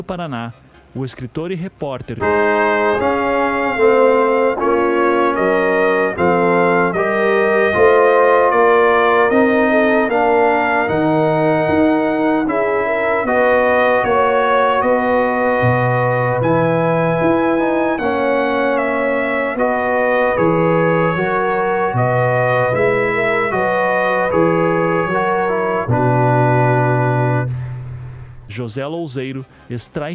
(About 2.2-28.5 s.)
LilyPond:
<<
  \new Staff \with { instrumentName = "trumpet" } { \time 4/4 \tempo 4 = 76 c''4 f''2 cis''4 | dis''4 f''4 dis''2 | d''4 dis''4 f''4 fis''4~ | fis''4 e''4 dis''4 cis''4 |
dis''2 gis''2 | fis''4 e''4 dis''4 cis''4~ | cis''4 dis''4 e''4 dis''4 | cis''2 b'2 | }
  \new Staff \with { instrumentName = "horn" } { \time 4/4 gis'2 c''4 f'4 | ais'4 a'4 ais'4 c''4 | ais'4. a'8 ais'2~ | ais'4 gis'8 ais'8 b'4 cis''4 |
b'1 | cis''2 b'2 | ais'4 b'4. ais'8 b'4~ | b'4 ais'4 fis'2 | }
  \new Staff \with { instrumentName = "trombone" } { \time 4/4 dis'4 cis'4 c'4 cis'4~ | cis'4 c'4 g'4 f'4~ | f'4 dis'4 d'4 dis'4~ | dis'4 e'4 fis'2~ |
fis'2 e'4. dis'8 | cis'2 fis'4 gis'4 | fis'2 e'4 fis'4 | gis'4 fis'8 e'8 d'2 | }
  \new Staff \with { instrumentName = "tuba" } { \time 4/4 gis4 cis'4 a4 ais4 | fis4 f4 g4 a4 | ais4 c'4 ais4 dis4 | dis'4 cis'4 b4 ais4 |
b4 b,4 e4 e'4 | ais2 b4 e4 | fis4 b,4 gis4 fis4 | e4 fis4 b,2 | }
>>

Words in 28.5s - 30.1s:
José Louzeiro extrai